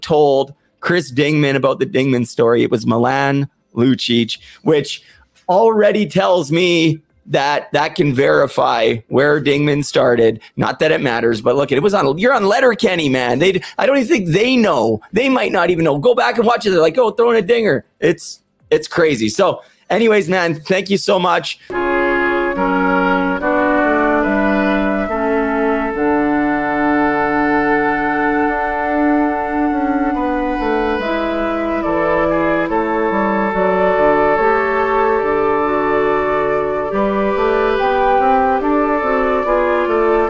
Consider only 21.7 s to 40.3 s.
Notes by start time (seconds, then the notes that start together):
21.70 C#3 F4 G#4 C#5
22.54 F#3 C#4 A#4
23.40 B3 D4 F#4 D5
23.83 A3
24.21 G3 B4 E5
25.07 A3 C#4 A4
25.93 D3 D4 F#5
28.47 D4
29.71 C#4
30.13 B3 B4
30.59 A3
30.98 G#3 E4 E5
31.81 E3 A4 D5
32.30 G#4
32.68 A3 A4 C#5
33.10 G3
33.51 F#3 F#4 D5
33.96 D3
34.36 A3 G4 C#5
35.19 D3 D5
35.64 F#4
36.88 G3 G4
36.94 B4
37.36 A3
37.78 B3 G5
38.18 C4
38.60 D4 A4 D5
39.02 C4 F#4
39.44 B3 F4 G#4
39.87 A3 A4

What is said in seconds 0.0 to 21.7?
told chris dingman about the dingman story? It was milan lucic which already tells me that that can verify where Dingman started. Not that it matters, but look, it was on. You're on Letterkenny, man. They, I don't even think they know. They might not even know. Go back and watch it. They're like, oh, throwing a dinger. It's it's crazy. So, anyways, man, thank you so much.